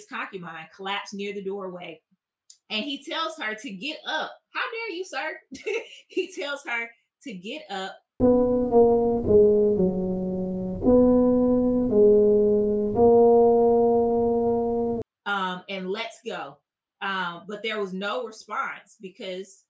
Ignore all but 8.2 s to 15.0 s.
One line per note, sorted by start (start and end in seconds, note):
8.20 8.71 B3
8.71 9.23 A#3
9.27 9.76 G#3
9.76 10.81 F#3
10.85 11.89 B3
11.89 12.95 G#3
12.95 15.02 A#3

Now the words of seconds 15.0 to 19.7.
um, and let's go. Um, but there was no response because